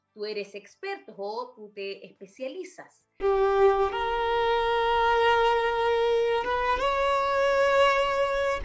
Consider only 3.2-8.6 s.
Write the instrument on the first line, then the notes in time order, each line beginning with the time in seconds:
violin
3.20 G4
3.92 A#4
6.44 B4
6.79 C#5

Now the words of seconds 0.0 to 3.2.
tú eres experto o tú te especializas.